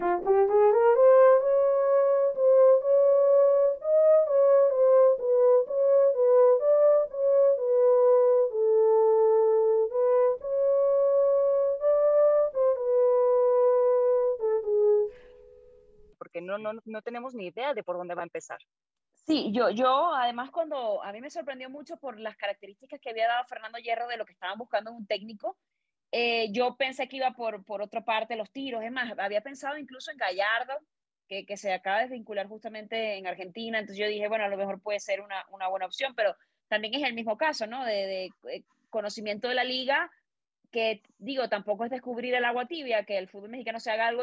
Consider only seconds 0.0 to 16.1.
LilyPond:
\new Staff \with { instrumentName = "horn" } { \time 4/4 \tempo 4 = 127 f'8 g'8 gis'8 ais'8 c''4 cis''4~ | cis''4 c''4 cis''2 | dis''4 cis''4 c''4 b'4 | cis''4 b'4 d''4 cis''4 |
b'2 a'2~ | a'4 b'4 cis''2~ | cis''4 d''4. c''8 b'4~ | b'2~ b'8 a'8 gis'4 | }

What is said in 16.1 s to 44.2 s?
porque no, no, no tenemos ni idea de por dónde va a empezar. Sí, yo, yo además cuando a mí me sorprendió mucho por las características que había dado Fernando Hierro de lo que estaban buscando en un técnico, eh, yo pensé que iba por, por otra parte los tiros, es más, había pensado incluso en Gallardo, que, que, se acaba de vincular justamente en Argentina, entonces yo dije, bueno, a lo mejor puede ser una, una buena opción, pero también es el mismo caso, ¿no? De, de, eh, conocimiento de la liga, que digo, tampoco es descubrir el agua tibia, que el fútbol mexicano se haga algo